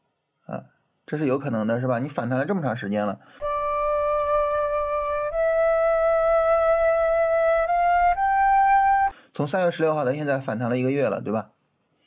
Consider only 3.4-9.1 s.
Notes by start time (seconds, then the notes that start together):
3.40 D5
5.30 E5
7.66 F5
8.15 G5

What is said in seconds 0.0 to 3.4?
啊，这是有可能的，是吧？你反弹了这么长时间了，